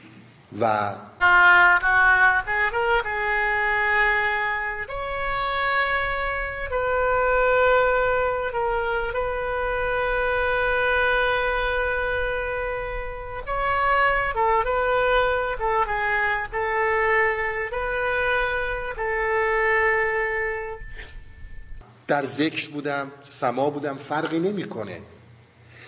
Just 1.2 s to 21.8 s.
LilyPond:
\new Staff \with { instrumentName = "oboe" } { \time 4/4 \tempo 4 = 98 f'4 fis'4 gis'8 ais'8 gis'4~ | gis'2 cis''2~ | cis''4 b'2. | ais'4 b'2.~ |
b'1 | cis''4. a'8 b'4. a'8 | gis'4 a'2 b'4~ | b'4 a'2. | }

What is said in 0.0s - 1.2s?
و